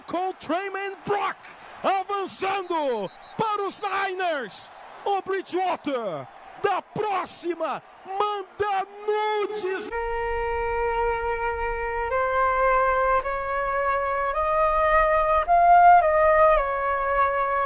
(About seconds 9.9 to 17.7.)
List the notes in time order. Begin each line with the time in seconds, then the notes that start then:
9.90 A#4
12.10 C5
13.23 C#5
14.33 D#5
15.46 F5
16.01 D#5
16.57 C#5